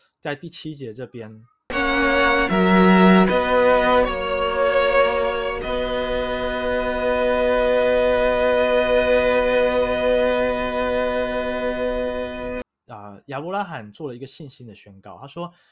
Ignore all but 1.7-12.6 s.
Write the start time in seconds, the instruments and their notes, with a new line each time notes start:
1.70 cello A#3, viola C#4, violin C#5 F#5
2.49 cello F#3, viola F#4, violin A#4 E5
3.26 cello B3, violin B4 D#5
4.04 cello A#3, violin C#5
5.61 cello B3, violin B4 D#5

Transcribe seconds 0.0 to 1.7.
在第七节这边